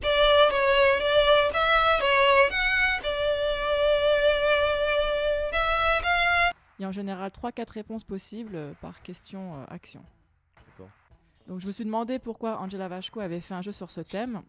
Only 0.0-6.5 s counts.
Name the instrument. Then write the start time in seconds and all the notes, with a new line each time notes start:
violin
0.02 D5
0.50 C#5
1.00 D5
1.53 E5
2.00 C#5
2.50 F#5
3.02 D5
5.52 E5
6.03 F5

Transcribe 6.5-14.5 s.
Il y a en général 3-4 réponses possibles euh, par question-action. D'accord. Donc je me suis demandé pourquoi Angela Vachko avait fait un jeu sur ce thème